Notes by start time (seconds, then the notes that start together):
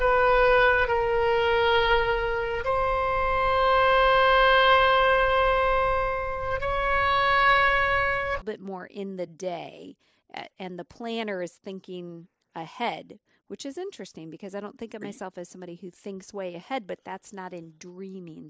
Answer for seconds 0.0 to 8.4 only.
0.00 B4
0.87 A#4
2.64 C5
6.60 C#5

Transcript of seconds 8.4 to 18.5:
bit more in the day and the planner is thinking ahead, which is interesting because I don't think of myself as somebody who thinks way ahead, but that's not in dreaming